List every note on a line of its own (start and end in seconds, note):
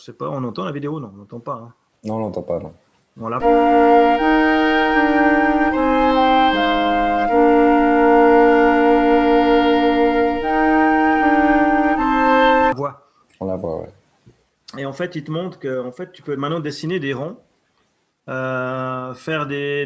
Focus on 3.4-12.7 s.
3.40 4.18 A#3
3.40 4.18 D4
3.40 5.71 A#4
3.40 4.17 F5
4.17 4.93 D#4
4.17 7.29 D#4
4.17 5.73 G5
4.93 5.71 D4
5.71 6.52 C4
5.71 7.27 C5
5.71 6.13 G#5
6.15 6.53 G5
6.52 7.28 G#3
6.52 10.41 F5
7.28 10.40 A#3
7.28 10.40 D4
7.28 11.96 A#4
10.40 11.18 D#4
10.40 12.72 D#4
10.40 11.96 G5
11.20 11.97 D4
11.96 12.72 C4
11.96 12.72 C5
11.96 12.72 A5